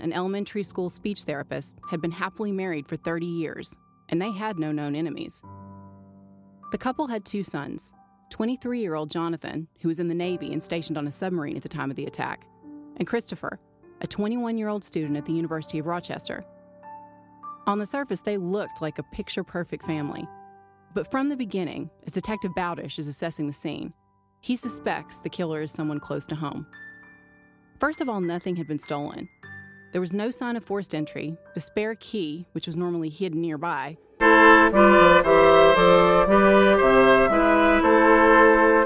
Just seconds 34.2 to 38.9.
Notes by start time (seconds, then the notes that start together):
34.20 A3 E4 A4 C5
34.72 G3 F4 B4 D5
34.99 F3
35.23 E3 G4 C5 E5
35.74 F3 A4 D5
36.26 G3 G4 B4
36.77 C3 C5 E5
37.29 G#3 E4 B4
37.82 A3 A4 C5